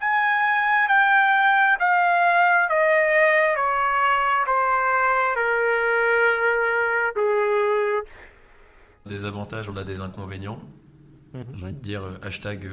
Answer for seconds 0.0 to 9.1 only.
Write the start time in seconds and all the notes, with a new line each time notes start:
0.00 G#5
0.88 G5
1.79 F5
2.69 D#5
3.55 C#5
4.46 C5
5.35 A#4
7.15 G#4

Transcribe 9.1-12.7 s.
des avantages, on a des inconvénients. Mhm. J'ai envie de dire hashtag